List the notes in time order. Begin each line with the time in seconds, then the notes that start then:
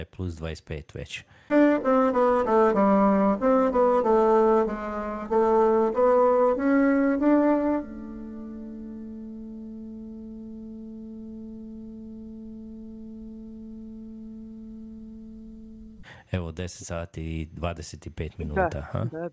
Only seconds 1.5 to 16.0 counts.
1.50 D4
1.83 C4
2.13 B3
2.45 A3
2.73 G3
3.40 C4
3.71 B3
4.03 A3
4.66 G#3
5.29 A3
5.93 B3
6.56 C#4
7.19 D4
7.82 A3